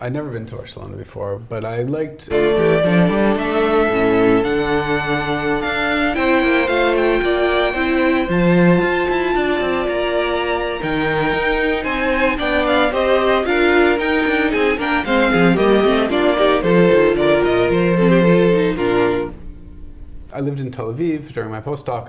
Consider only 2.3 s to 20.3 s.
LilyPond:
<<
  \new Staff \with { instrumentName = "violin" } { \time 4/4 \tempo 4 = 113 d''2 e''2 | fis''2~ fis''16 f''4 g''8.~ | g''16 f''8 g''2~ g''8 a''8.~ | a''2~ a''16 ais''4.~ ais''16 |
g''2 gis''4 g''8 f''8 | dis''4 f''4 g''4 gis''8 g''8 | f''4 dis''4 d''4 c''4 | d''8 dis''8 c''2 ais'4 | }
  \new Staff \with { instrumentName = "violin" } { \time 4/4 f'8 g'8 a'2.~ | a'2.~ a'16 c''8.~ | c''4~ c''16 d''4 c''4.~ c''16~ | c''4~ c''16 d''2~ d''8. |
ais'2 c''4 d''4 | c''4 ais'2 gis'8 ais'8 | c''8 gis'8 g'4 f'8 g'8 a'4 | ais'4. a'16 g'16 a'4 f'4 | }
  \new Staff \with { instrumentName = "viola" } { \time 4/4 a4 d'2 cis'4 | d'2.~ d'16 e'8.~ | e'16 f'2 e'4 f'8.~ | f'1 |
dis'2. d'4 | g'4 f'4 dis'4. d'8 | c'4 ais8 c'8 d'8 dis'8 f'4~ | f'4. c'8 f'8 dis'8 d'4 | }
  \new Staff \with { instrumentName = "cello" } { \time 4/4 d8 e8 f8 g8 a4 a,4 | d2~ d16 d'4 c'8 ais16~ | ais16 a4 ais4 c'4 f8.~ | f16 f'8 e'8 d'8 c'8 ais4.~ ais16 |
dis4 dis'4 c'4 b4 | c'4 d'4 dis'8 d'8 c'8 ais8 | gis8 f8 g8 a8 ais4 f8 dis8 | d8 ais,8 f2 ais,4 | }
>>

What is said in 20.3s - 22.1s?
I lived in Tel Aviv during my postdoc.